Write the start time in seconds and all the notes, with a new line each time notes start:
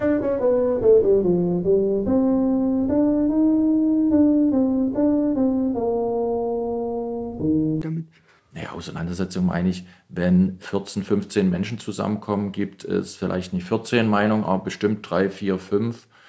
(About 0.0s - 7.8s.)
0.00 D4
0.21 C#4
0.40 B3
0.81 A3
1.02 G3
1.23 F3
1.64 G3
2.05 C4
2.88 D4
3.28 D#4
4.10 D4
4.51 C4
4.94 D4
5.35 C4
5.74 A#3
7.39 D#3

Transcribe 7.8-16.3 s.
damit? Naja, Auseinandersetzung meine ich, wenn 14, 15 Menschen zusammenkommen, gibt es vielleicht nicht 14 Meinungen, aber bestimmt drei, vier, fünf